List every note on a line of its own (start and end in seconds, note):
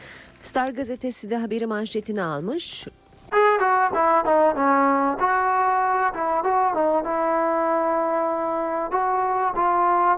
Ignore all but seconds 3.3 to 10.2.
3.32 3.59 G#4
3.59 3.91 F#4
3.94 4.24 E4
4.24 4.55 D#4
4.55 5.17 C#4
5.19 6.13 F#4
6.13 6.43 E4
6.43 6.74 F#4
6.74 7.04 D#4
7.04 8.91 E4
8.91 9.53 F#4
9.55 10.18 F4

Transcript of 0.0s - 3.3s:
Star gazetesi de haberi manşetini almış.